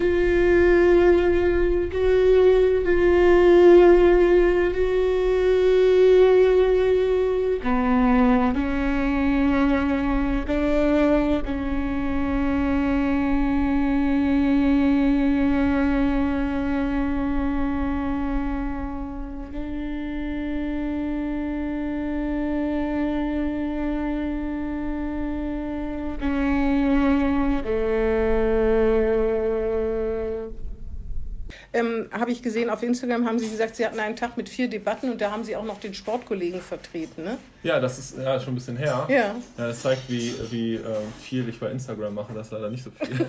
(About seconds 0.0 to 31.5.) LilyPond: \new Staff \with { instrumentName = "viola" } { \time 4/4 \tempo 4 = 63 f'2 fis'4 f'4~ | f'4 fis'2. | b4 cis'2 d'4 | cis'1~ |
cis'1~ | cis'8 d'2.~ d'8~ | d'2.~ d'8 cis'8~ | cis'4 a2. | }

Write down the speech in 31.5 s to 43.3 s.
Ähm, habe ich gesehen, auf Instagram haben Sie gesagt, Sie hatten einen Tag mit vier Debatten und da haben Sie auch noch den Sportkollegen vertreten, ne? Ja, das ist ja, schon ein bisschen her. Ja. das zeigt, wie, wie äh, viel ich bei Instagram mache. Das ist leider nicht so viel.